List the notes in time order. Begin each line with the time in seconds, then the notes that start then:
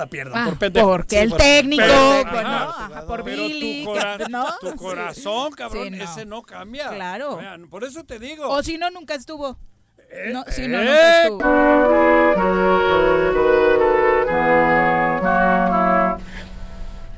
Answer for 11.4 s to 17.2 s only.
11.40 B3 D4 F#4 D5
11.84 E4 G#4
12.34 F#3 F#4 A#4 C#5
12.87 E3
13.32 D#3 B4
13.78 A4
14.25 E3 B3 G#4
14.75 C#5
15.19 F#3 A#3 F#4
15.70 E4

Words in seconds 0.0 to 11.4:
pierda. Ah, por pendejo. porque Sí, el por- técnico, pero- bueno, ajá. ajá, por Pero Billy, tu, cora- ¿no? tu Sí. corazón, cabrón, Sí, no. ese no cambia. Claro. Vean, por eso te digo. O si no, nunca estuvo. Eh, No, si eh, no.